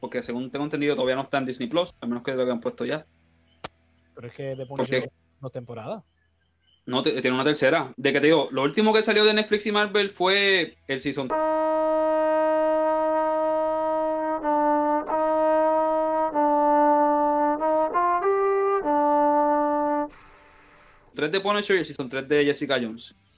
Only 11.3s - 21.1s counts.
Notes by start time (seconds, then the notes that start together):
11.30 D#4
14.41 D4
15.10 D#4
16.32 D4
17.59 D#4
17.93 F4
18.22 G4
18.83 D4